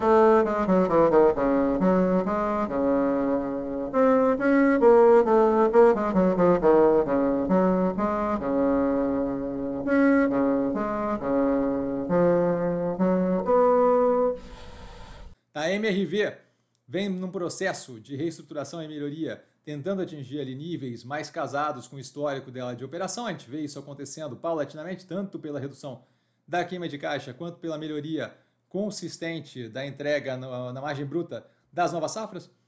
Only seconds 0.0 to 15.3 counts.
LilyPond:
\new Staff \with { instrumentName = "bassoon" } { \time 4/4 \tempo 4 = 134 a4 gis8 fis8 e8 dis8 cis4 | fis4 gis4 cis2~ | cis8. c'4 cis'4 ais4 a16~ | a8. ais8 gis8 fis8 f8 dis4 cis16~ |
cis8. fis4 gis4 cis4~ cis16~ | cis2 cis'4 cis4 | gis4 cis2 f4~ | f4 fis4 b2 | }